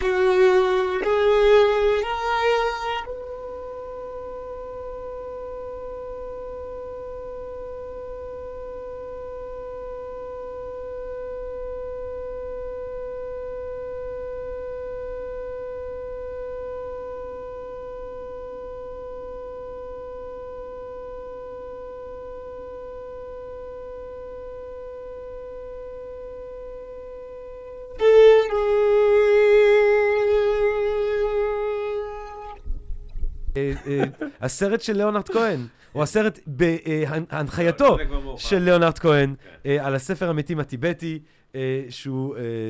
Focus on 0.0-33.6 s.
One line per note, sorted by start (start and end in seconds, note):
0.01 1.03 F#4
1.04 2.02 G#4
2.02 3.04 A#4
3.06 27.97 B4
27.99 28.48 A4
28.48 32.55 G#4